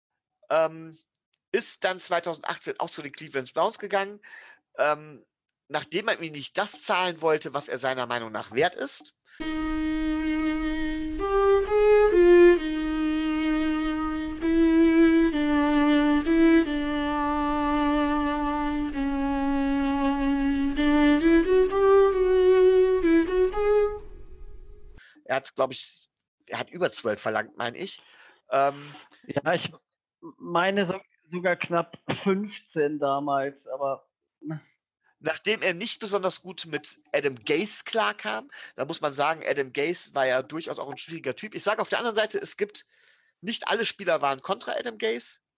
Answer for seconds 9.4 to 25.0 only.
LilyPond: \new Staff \with { instrumentName = "viola" } { \time 4/4 \tempo 4 = 132 dis'1 | g'4 gis'4 f'4 dis'4~ | dis'2. e'4~ | e'4 d'2 e'4 |
d'1~ | d'4 cis'2.~ | cis'4 d'4 e'8 fis'8 g'4 | fis'2 e'8 fis'8 gis'4 | }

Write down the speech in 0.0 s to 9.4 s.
ähm, ist dann 2018 auch zu den Cleveland Browns gegangen, ähm, nachdem man ihm nicht das zahlen wollte, was er seiner Meinung nach wert ist.